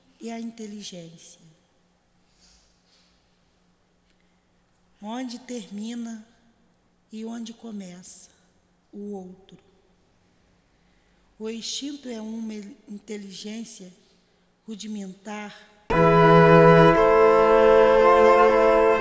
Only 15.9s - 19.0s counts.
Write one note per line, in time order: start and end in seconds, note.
15.90 16.95 E3
15.90 17.99 E4
15.90 16.95 G#4
15.90 16.93 B4
16.95 19.00 A3
16.95 19.00 A4
16.95 19.00 C5
18.00 18.48 F4
18.48 19.00 E4